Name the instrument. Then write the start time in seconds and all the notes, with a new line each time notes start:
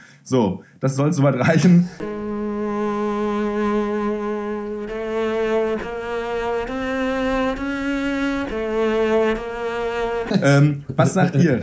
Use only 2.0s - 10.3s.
cello
2.00 G#3
4.88 A3
5.82 A#3
6.67 C4
7.57 C#4
8.50 A3
9.36 A#3